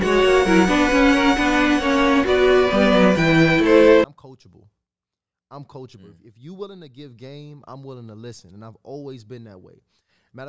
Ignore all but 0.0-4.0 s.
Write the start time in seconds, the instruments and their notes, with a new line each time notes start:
0.00 cello G#3, viola F#4, violin C#5 F#5
0.23 cello A#3
0.44 cello F#3, viola E4, violin A#4
0.67 cello B3, viola D4, violin B4
0.89 viola C#4, cello C#4
1.13 violin A#4
1.36 cello B3, viola D4, violin B4
1.79 cello A#3, viola C#4, violin C#5
2.24 cello B3, viola F#4, violin B4 D5
2.68 cello G3, viola B3
2.92 cello F#3
3.16 cello E3, viola E4, violin G5
3.58 cello A3, violin A4
3.65 violin C5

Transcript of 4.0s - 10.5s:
I'm coachable. I'm coachable. If- If you willing to give game, I'm willing to listen, and I've always been that way. Matter